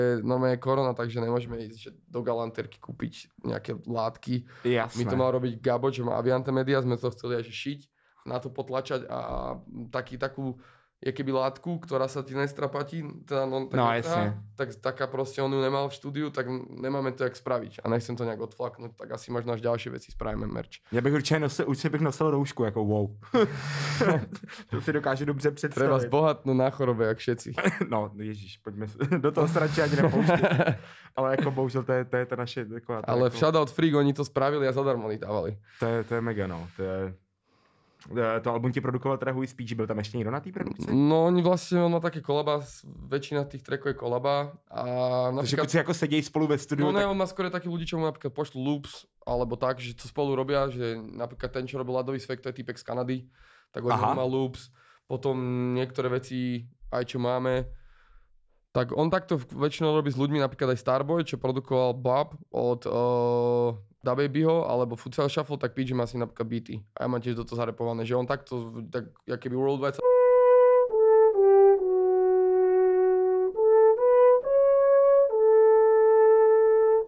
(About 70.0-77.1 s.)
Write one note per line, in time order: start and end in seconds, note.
70.00 70.88 B4
70.89 71.34 A4
71.34 71.77 G4
71.77 73.54 F#4
73.55 73.97 A4
73.97 74.41 B4
74.43 75.29 C#5
75.29 77.06 A4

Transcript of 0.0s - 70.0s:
normálne je korona, takže nemôžeme ísť že do galantérky kúpiť nejaké látky. Jasné. My to mal robiť Gabo, čo má Aviante Media, sme to chceli aj že šiť, na to potlačať a taký, takú, je keby látku, ktorá sa ti nestrapatí, teda no, tak No, netrhá, jasne. tak taká proste on ju nemal v štúdiu, tak nemáme to jak spraviť a nechcem to nejak odflaknúť, tak asi možno až ďalšie veci spravíme merch. Já bych určitě nosil, určitě bych nosil roušku, jako wow. to si dokážu dobře Treba představit. zbohatnúť na chorobe, jak všetci. No, ježíš, pojďme se- do toho radši ani nepouštět. Ale jako bohužel to je, to je ta naše to Ale jako, Shoutout Freak oni to spravili a zadarmo ich dávali. to, je, to je mega, no. To je... Eh, To album ti produkoval teda is Speech, byl tam ještě někdo na té produkci? No oni vlastne, on má také kolaba, väčšina tých trackov je kolaba a Takže napríklad... keď si jako sedějí spolu ve studiu, No ne, tak... on má skôr takí ľudí, čo mu napríklad pošlú loops, alebo tak, že to spolu robia, že napríklad ten, čo robil Ladový svek, to je typek z Kanady, tak on má loops, potom niektoré veci, aj čo máme, tak on takto v- väčšinou robí s ľuďmi, napríklad aj Starboy, čo produkoval Bob od uh, Da Babyho, alebo Futsal Shuffle, tak PG má si napríklad beaty. A ja mám tiež do toho zarepované, že on takto, tak, jak keby Worldwide sa